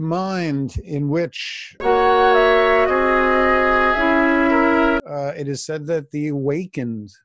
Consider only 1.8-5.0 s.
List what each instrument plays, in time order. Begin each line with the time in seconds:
1.80 bassoon A#3, clarinet F#4, oboe C#5, flute F#5
2.33 flute E5
2.85 bassoon C4, oboe G#4, flute D#5
3.93 bassoon C#4, clarinet E4, flute E5
4.50 oboe A#4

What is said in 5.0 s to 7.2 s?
uh, it is said that the awakened